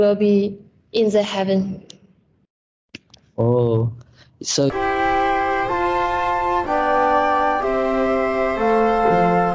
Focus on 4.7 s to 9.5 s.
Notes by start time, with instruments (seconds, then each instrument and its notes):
4.70 double bass E4, trombone G4, viola C5, flute G5
5.67 trombone F4, double bass F4, flute A5
6.65 double bass B3, trombone D4, viola D5, flute G5
7.59 double bass C4, trombone G4, viola C5, flute E5
8.56 double bass A3, trombone A4, flute F5
9.09 double bass F3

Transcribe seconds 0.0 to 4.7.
will be in the heaven. Oh, so